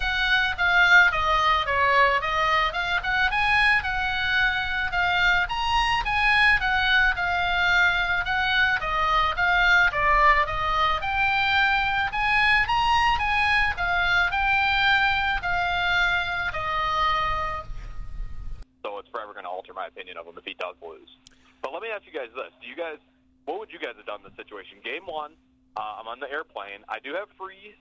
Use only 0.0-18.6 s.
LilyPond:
\new Staff \with { instrumentName = "oboe" } { \time 4/4 \tempo 4 = 109 fis''4 f''4 dis''4 cis''4 | dis''4 f''8 fis''8 gis''4 fis''4~ | fis''4 f''4 ais''4 gis''4 | fis''4 f''2 fis''4 |
dis''4 f''4 d''4 dis''4 | g''2 gis''4 ais''4 | gis''4 f''4 g''2 | f''2 dis''2 | }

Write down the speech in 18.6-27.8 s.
so it's forever going to alter my opinion of him if he does lose. But let me ask you guys this: Do you guys what would you guys have done in this situation? Game one, uh, I'm on the airplane. I do have free.